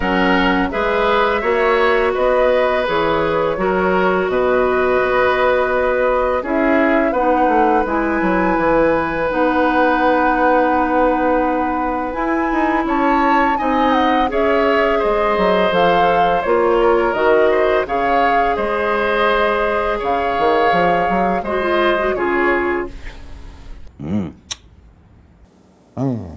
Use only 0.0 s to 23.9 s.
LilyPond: <<
  \new Staff \with { instrumentName = "flute" } { \time 4/4 \tempo 4 = 84 fis''4 e''2 dis''4 | cis''2 dis''2~ | dis''4 e''4 fis''4 gis''4~ | gis''4 fis''2.~ |
fis''4 gis''4 a''4 gis''8 fis''8 | e''4 dis''4 f''4 cis''4 | dis''4 f''4 dis''2 | f''2 dis''4 cis''4 | }
  \new Staff \with { instrumentName = "oboe" } { \time 4/4 ais'4 b'4 cis''4 b'4~ | b'4 ais'4 b'2~ | b'4 gis'4 b'2~ | b'1~ |
b'2 cis''4 dis''4 | cis''4 c''2~ c''8 ais'8~ | ais'8 c''8 cis''4 c''2 | cis''2 c''4 gis'4 | }
  \new Staff \with { instrumentName = "clarinet" } { \time 4/4 cis'4 gis'4 fis'2 | gis'4 fis'2.~ | fis'4 e'4 dis'4 e'4~ | e'4 dis'2.~ |
dis'4 e'2 dis'4 | gis'2 a'4 f'4 | fis'4 gis'2.~ | gis'2 fis'16 f'8 fis'16 f'4 | }
  \new Staff \with { instrumentName = "bassoon" } { \time 4/4 fis4 gis4 ais4 b4 | e4 fis4 b,4 b4~ | b4 cis'4 b8 a8 gis8 fis8 | e4 b2.~ |
b4 e'8 dis'8 cis'4 c'4 | cis'4 gis8 fis8 f4 ais4 | dis4 cis4 gis2 | cis8 dis8 f8 fis8 gis4 cis4 | }
>>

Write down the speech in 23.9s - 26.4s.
嗯，嗯